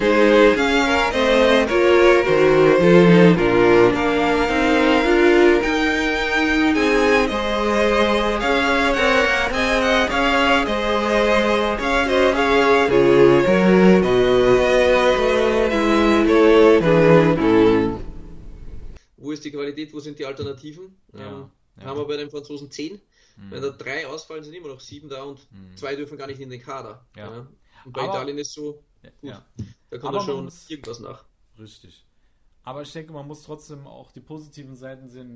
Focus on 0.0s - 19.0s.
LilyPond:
<<
  \new Staff \with { instrumentName = "violin" } { \time 4/4 \tempo 4 = 107 c''4 f''4 dis''4 cis''4 | c''2 ais'4 f''4~ | f''2 g''2 | gis''4 dis''2 f''4 |
fis''4 gis''8 fis''8 f''4 dis''4~ | dis''4 f''8 dis''8 f''4 cis''4~ | cis''4 dis''2. | e''4 cis''4 b'4 a'4 | }
  \new Staff \with { instrumentName = "violin" } { \time 4/4 gis'4. ais'8 c''4 ais'4~ | ais'4 a'4 f'4 ais'4~ | ais'1 | gis'4 c''2 cis''4~ |
cis''4 dis''4 cis''4 c''4~ | c''4 cis''8 c''8 cis''4 gis'4 | ais'4 b'2.~ | b'4 a'4 gis'4 e'4 | }
  \new Staff \with { instrumentName = "viola" } { \time 4/4 dis'4 cis'4 c'4 f'4 | fis'4 f'8 dis'8 d'2 | dis'4 f'4 dis'2~ | dis'4 gis'2. |
ais'4 gis'2.~ | gis'4. fis'8 gis'4 f'4 | fis'1 | e'2 d'4 cis'4 | }
  \new Staff \with { instrumentName = "cello" } { \time 4/4 gis4 cis'4 a4 ais4 | dis4 f4 ais,4 ais4 | c'4 d'4 dis'2 | c'4 gis2 cis'4 |
c'8 ais8 c'4 cis'4 gis4~ | gis4 cis'2 cis4 | fis4 b,4 b4 a4 | gis4 a4 e4 a,4 | }
>>